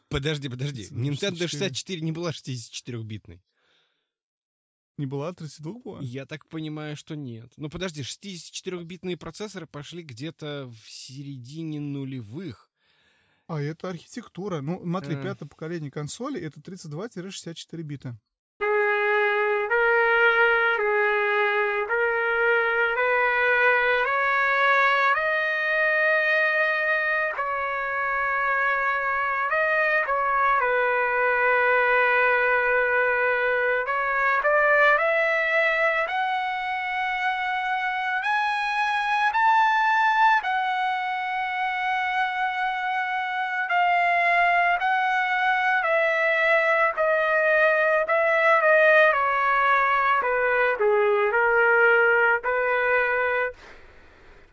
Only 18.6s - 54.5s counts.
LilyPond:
\new Staff \with { instrumentName = "trumpet" } { \time 4/4 \tempo 4 = 55 gis'4 ais'4 gis'4 ais'4 | b'4 cis''4 dis''2 | cis''2 dis''8 cis''8 b'4~ | b'2 cis''8 d''8 e''4 |
fis''2 gis''4 a''4 | fis''2. f''4 | fis''4 e''4 dis''4 e''8 dis''8 | cis''4 b'8 gis'8 ais'4 b'4 | }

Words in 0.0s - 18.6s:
Подожди, подожди. 64. Nintendo 64 не была 64-битной. Не была 32 была? Я так понимаю, что нет. Ну подожди, 64-битные процессоры пошли где-то в середине нулевых. А, это архитектура. Ну, смотри, Э. пятое поколение консоли— это 32-64 бита.